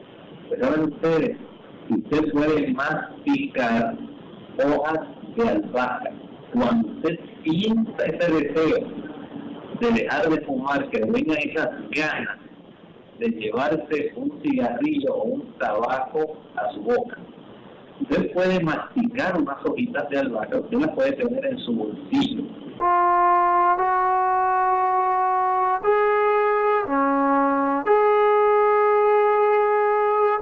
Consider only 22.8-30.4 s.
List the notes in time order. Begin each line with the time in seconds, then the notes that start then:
22.80 F4
23.78 F#4
25.83 G#4
26.86 C#4
27.85 G#4